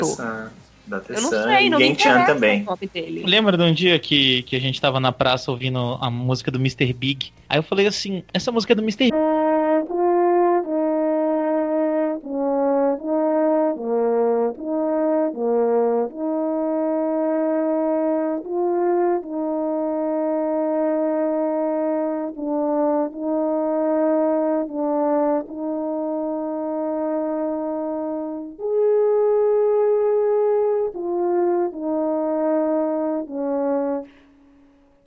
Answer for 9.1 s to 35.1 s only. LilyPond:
\new Staff \with { instrumentName = "horn" } { \time 4/4 \tempo 4 = 77 dis'4 f'4 dis'2 | cis'4 dis'4 ais4 dis'4 | ais4 dis'2. | f'4 dis'2.~ |
dis'4 d'4 dis'2 | d'4 dis'2.~ | dis'4 gis'2. | f'4 dis'2 cis'4 | }